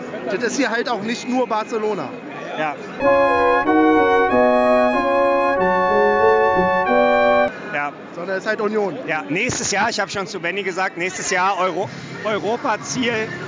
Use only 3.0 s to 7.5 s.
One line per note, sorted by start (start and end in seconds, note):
3.00 3.64 C#4
3.00 3.65 F4
3.00 3.28 C#5
3.00 3.65 G#5
3.28 3.60 B4
3.64 3.95 D#4
3.64 4.92 F#4
3.64 4.29 A#4
3.64 4.29 F#5
3.95 4.28 C#4
4.29 4.94 B3
4.29 4.93 D#5
4.29 5.58 G#5
4.92 5.58 C#4
4.92 5.56 F4
4.92 6.87 C#5
5.56 5.88 F#3
5.56 7.48 F#4
5.56 6.85 A5
5.88 6.19 G#3
6.19 6.52 A3
6.55 6.86 F#3
6.85 7.48 B3
6.85 7.48 D5
6.85 7.48 G5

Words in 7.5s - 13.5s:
ja, sondern es ist halt Union. ja. Nächstes Jahr, ich habe schon zu Benny gesagt, nächstes Jahr Euro, Europa-Ziel